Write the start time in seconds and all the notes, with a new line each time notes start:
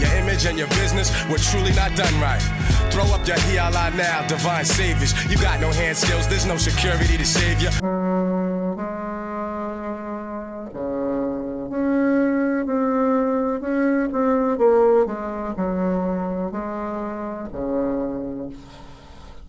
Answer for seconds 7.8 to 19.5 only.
7.80 F#3
8.75 G#3
10.73 C#3
11.69 C#4
12.65 C4
13.60 C#4
14.12 C4
14.57 A#3
15.05 G#3
15.56 F#3
16.51 G#3
17.52 C#3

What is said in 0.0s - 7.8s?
Your image and your business were truly not done right. Throw up your hiala now, divine saviors. You got no hand skills, there's no security to save you.